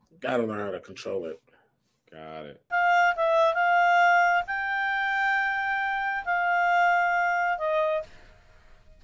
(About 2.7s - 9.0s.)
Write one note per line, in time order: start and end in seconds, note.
2.70 3.14 F5
3.15 3.54 E5
3.54 4.43 F5
4.47 6.24 G5
6.25 7.58 F5
7.58 8.02 D#5